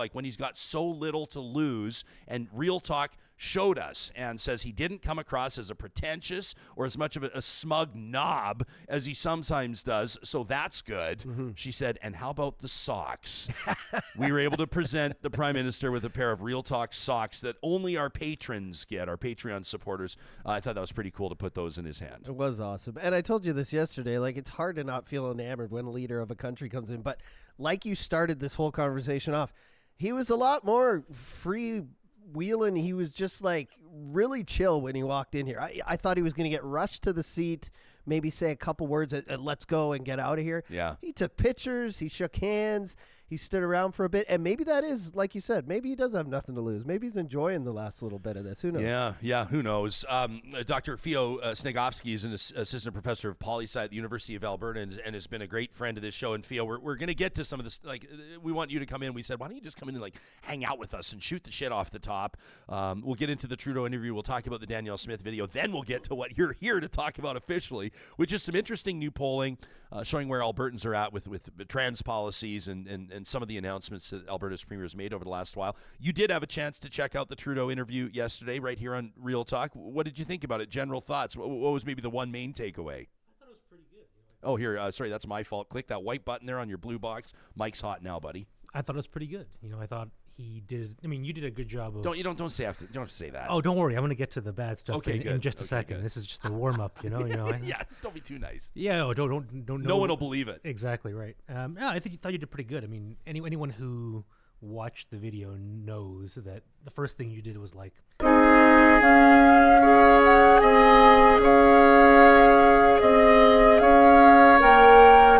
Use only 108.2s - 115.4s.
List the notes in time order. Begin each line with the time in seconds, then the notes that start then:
108.20 C4 D#4 G#4 D#5
109.00 C#4 F5
109.81 G#4 C#5
110.24 F#5
110.58 C4 D#5 G#5
111.38 C#4 C#5 F5
113.00 C4 D#5
113.79 C#4 C#5 F5
114.60 A#3 A#4 G5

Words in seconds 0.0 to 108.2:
like when he's got so little to lose. And Real Talk showed us and says he didn't come across as a pretentious or as much of a, a smug knob as he sometimes does. So that's good. She said, and how about the socks? we were able to present the Prime Minister with a pair of Real Talk socks that only our patrons get, our Patreon supporters. Uh, I thought that was pretty cool to put those in his hand. It was awesome. And I told you this yesterday. Like, it's hard to not feel enamored when a leader of a country comes in. But like you started this whole conversation off, he was a lot more free wheeling. He was just like really chill when he walked in here. I, I thought he was going to get rushed to the seat, maybe say a couple words and, and let's go and get out of here. Yeah. He took pictures, he shook hands, he stood around for a bit, and maybe that is like you said. Maybe he does have nothing to lose. Maybe he's enjoying the last little bit of this. Who knows? Yeah, yeah, who knows? Um, uh, Dr. Feo uh, Snagovsky is an assistant professor of poli sci at the University of Alberta and, and has been a great friend of this show. And Feo, we're, we're going to get to some of this. Like, uh, we want you to come in. We said, why don't you just come in and like hang out with us and shoot the shit off the top? Um, we'll get into the Trudeau interview. We'll talk about the Danielle Smith video. Then we'll get to what you're here to talk about officially, which is some interesting new polling uh, showing where Albertans are at with with trans policies and, and, and some of the announcements that Alberta's premier has made over the last while. You did have a chance to check out the Trudeau interview yesterday, right here on Real Talk. What did you think about it? General thoughts. What, what was maybe the one main takeaway? I thought it was pretty good. Oh, here, uh, sorry, that's my fault. Click that white button there on your blue box. Mike's hot now, buddy. I thought it was pretty good. You know, I thought he did. I mean, you did a good job of. Don't you don't don't say you don't have to say that. Oh, don't worry. I'm going to get to the bad stuff Okay, in, in just a second. good. This is just the warm up. You know. You know. I- yeah, don't be too nice. Yeah. Oh, don't don't don't. No one will believe it. Exactly right. Um, yeah, I think you thought you did pretty good. I mean, any, anyone who watched the video knows that the first thing you did was like,